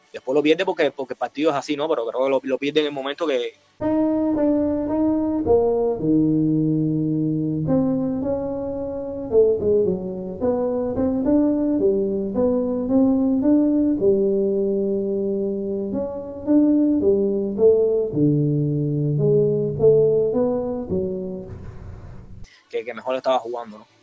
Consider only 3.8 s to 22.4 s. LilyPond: \new Staff \with { instrumentName = "tuba" } { \time 4/4 \tempo 4 = 109 dis'4 d'4 dis'4 ais4 | dis2. c'4 | cis'2 a8 gis8 fis4 | b4 c'8 d'4 g4 b8~ |
b8 c'4 d'4 g4.~ | g2 cis'4 d'4 | g4 a4 d2 | gis4 a4 b4 fis4 | }